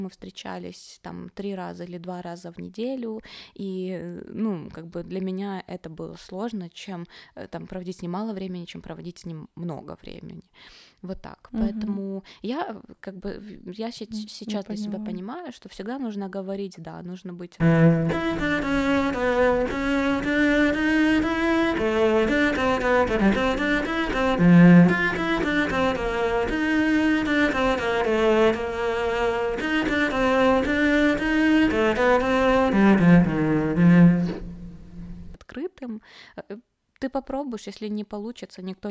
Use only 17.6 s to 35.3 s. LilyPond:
\new Staff \with { instrumentName = "cello" } { \time 4/4 \tempo 4 = 115 e4 e'8 d'8 cis'4 b4 | cis'4 d'4 dis'4 e'4 | a4 d'8 c'8 b8 a16 g16 c'8 d'8 | e'8 c'8 f4 f'8 e'8 d'8 c'8 |
ais4 dis'4. d'8 c'8 ais8 | a4 ais2 dis'8 d'8 | c'4 d'4 dis'4 a8 b8 | c'4 g8 f8 dis4 f4 | }